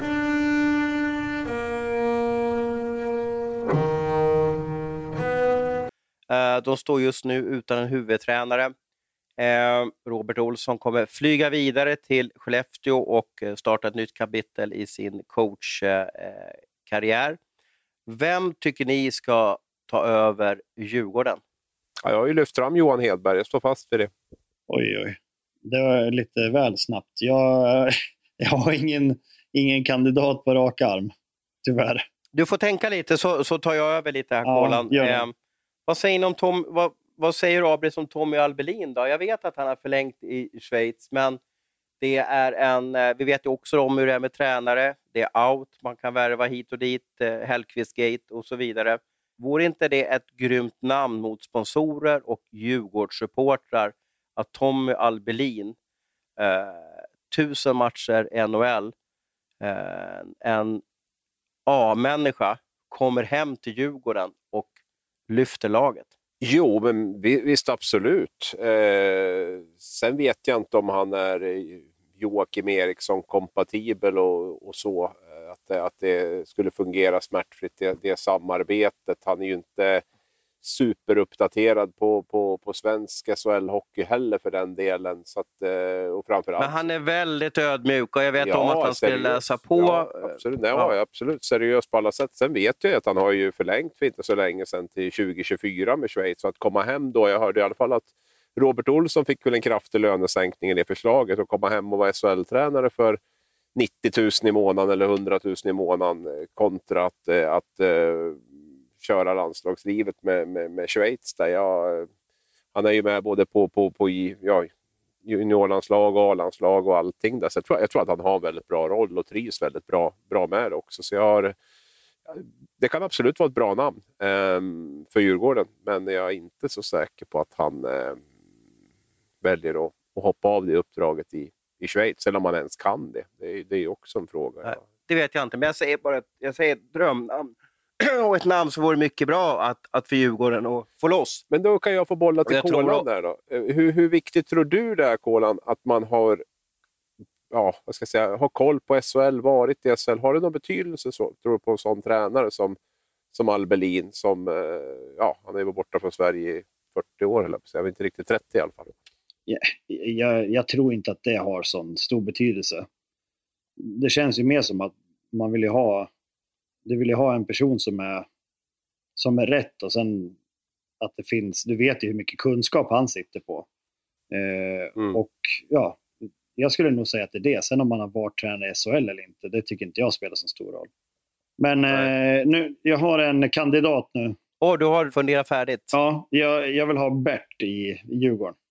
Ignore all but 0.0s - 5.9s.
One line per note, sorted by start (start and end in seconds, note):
0.00 1.45 D4
1.45 3.68 A#3
3.71 5.18 D#3
5.18 5.89 B3